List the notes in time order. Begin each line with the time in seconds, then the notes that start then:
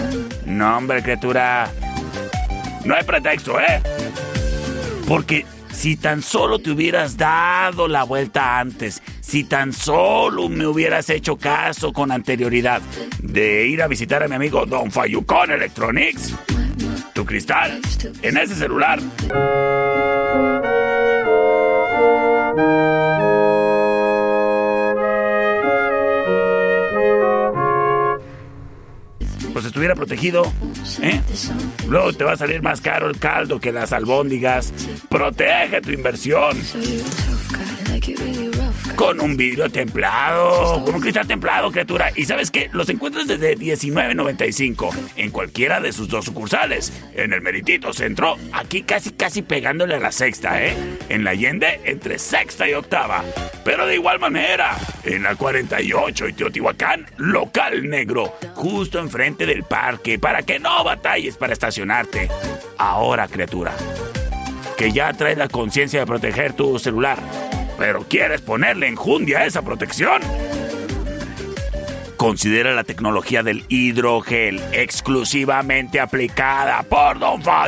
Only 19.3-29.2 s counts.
19.30 C#3 G#4 C#5 F5
19.94 C#4
20.32 C4
20.61 A#3 A#4 F#5
21.24 A3 D#4 C5 F5
21.87 D4 A#4
21.94 A#3
22.53 D#3 D#4 G5
23.16 G#3 C5 G#5
24.95 G#4 D#5
25.62 C#4 C#5 F5
25.90 D#5
26.25 F#3 A#4
26.90 G#3 G#4 C5
27.20 F#4
27.53 C#3 F4 G#4 C#5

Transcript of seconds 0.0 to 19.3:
No, hombre, criatura. No hay pretexto, ¿eh? Porque si tan solo te hubieras dado la vuelta antes, si tan solo me hubieras hecho caso con anterioridad de ir a visitar a mi amigo Don Fayucón Electronics, tu cristal en ese celular,